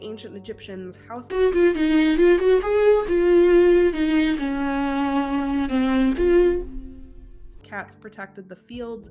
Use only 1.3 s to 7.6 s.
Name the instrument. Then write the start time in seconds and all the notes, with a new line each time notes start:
viola
1.30 F#4
1.52 F4
1.74 D#4
2.17 F4
2.38 F#4
2.62 G#4
3.08 F4
3.93 D#4
4.38 C#4
5.69 C4
6.17 F4